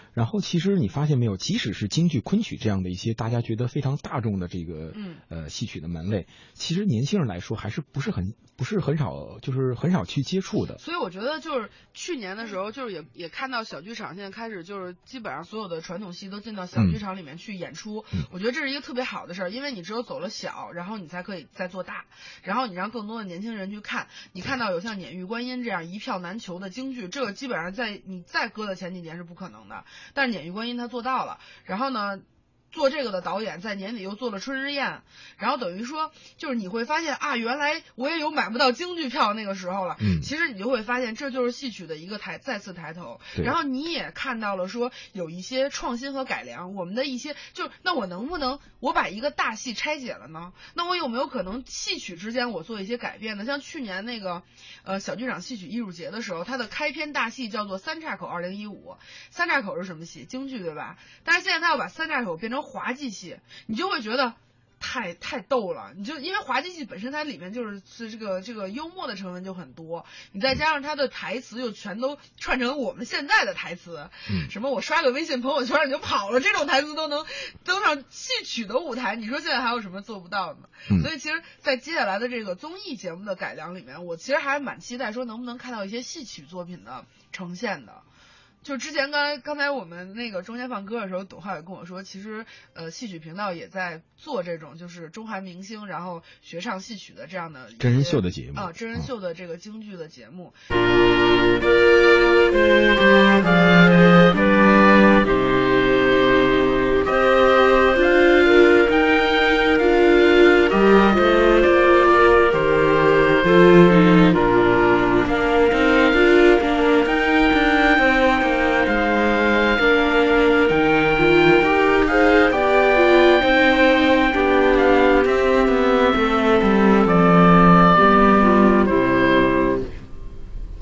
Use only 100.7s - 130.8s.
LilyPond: <<
  \new Staff \with { instrumentName = "oboe" } { \time 4/4 \tempo 4 = 66 ais'4 d''4 c''4 f''8 dis''8 | d''4 c''2 dis''4 | f''4 g''4 f''4 dis''4 | d''4 c''2 ais'4 |
f''2 g''2 | f''2 g''4. f''8 | g''2~ g''8 f''8 e''4~ | e''4 d''2 c''4 | }
  \new Staff \with { instrumentName = "clarinet" } { \time 4/4 f'4 ais'4 c''4 d''8 c''8 | b'4 g'2 c''4~ | c''8 ais'2. c''8~ | c''8 ais'4. a'4 f'4 |
ais'2. c''4~ | c''4 ais'2~ ais'8 c''8 | d''4 c''4 g'2 | a'2 g'8 f'8 e'4 | }
  \new Staff \with { instrumentName = "viola" } { \time 4/4 d'4 f'4. g'8 gis'4 | d'4 dis'2 g'4 | f'4 dis'4 f'4 g'8 f'8~ | f'4 g'4 f'8 dis'8 d'4~ |
d'8 dis'8 f'8 d'8 dis'2~ | dis'4 d'4 dis'8 f'8 g'8 gis'8 | g'8 f'8 dis'4 d'4 c'4~ | c'2 b4 g4 | }
  \new Staff \with { instrumentName = "cello" } { \time 4/4 ais,4 ais4 gis8 g8 f4 | g4 c2 c'4 | d'4 dis'4 d'4 g8 a8 | ais4 dis4 f4 ais,4 |
ais8 c'8 d'8 ais8 dis'8 d'8 c'8 ais8 | gis4 ais4 dis4 dis'4 | b4 c'4 b4 c'8 b8 | a8 g8 f4 g4 c4 | }
>>